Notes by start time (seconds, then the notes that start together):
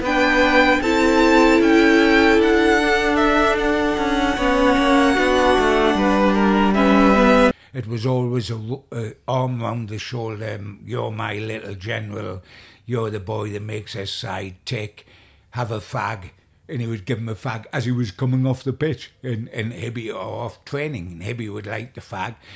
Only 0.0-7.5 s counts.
0.00 B3 D4 B4 G5
0.81 C4 E4 A4 A5
1.60 C#4 G5
2.38 D4 F#5
2.80 D4
3.16 E5
3.58 F#5
3.97 C#4
4.36 B3 C#4 C#5
4.77 A#3
5.13 B3 D4 F#4
5.58 A3
5.94 G3 B4
6.34 A#4
6.73 C#4 B4 E5
7.15 B3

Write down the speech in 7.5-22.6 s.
It was always a, a arm round the shoulder. um, You're my little general. You're the boy that makes us side tick. Have a fag. And he would give him a fag as he was coming off the pitch. And, and Hibby, or off training, and Hibby would light the fag